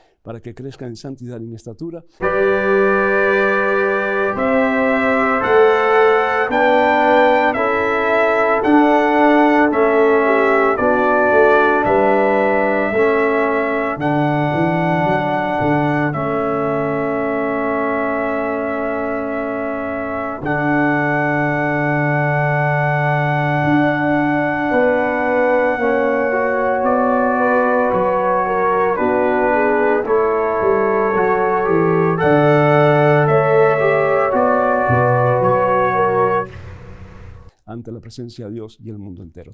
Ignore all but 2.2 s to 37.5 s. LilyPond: <<
  \new Staff \with { instrumentName = "trumpet" } { \time 4/4 \tempo 4 = 56 d''2 e''4 fis''4 | g''4 e''4 fis''4 e''4 | d''4 e''2 fis''4~ | fis''4 e''2.~ |
e''4 fis''2.~ | fis''2. d''4 | cis''4 b'4 cis''2 | fis''4 e''4 d''4 cis''4 | }
  \new Staff \with { instrumentName = "horn" } { \time 4/4 b'2 c''2 | b'4 a'2~ a'8 g'8 | fis'4 b'4 a'2~ | a'1~ |
a'1~ | a'4 b'4 cis''4. b'8~ | b'8 ais'8 fis'8 gis'8 a'2 | d''4 cis''4. b'4 ais'8 | }
  \new Staff \with { instrumentName = "trombone" } { \time 4/4 g'2. a'4 | d'4 e'4 d'4 cis'4 | d'2 cis'4 d'4~ | d'4 cis'2.~ |
cis'4 d'2.~ | d'2 cis'8 fis'4.~ | fis'4 d'4 e'4 fis'8 g'8 | a'4. g'8 fis'2 | }
  \new Staff \with { instrumentName = "tuba" } { \time 4/4 g2 c'4 a4 | b4 cis'4 d'4 a4 | b8 a8 g4 a4 d8 e8 | fis8 d8 a2.~ |
a4 d2. | d'4 b4 ais4 b4 | fis4 b4 a8 g8 fis8 e8 | d4 a4 b8 b,8 fis4 | }
>>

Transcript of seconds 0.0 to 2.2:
para que crezcan en santidad y en estatura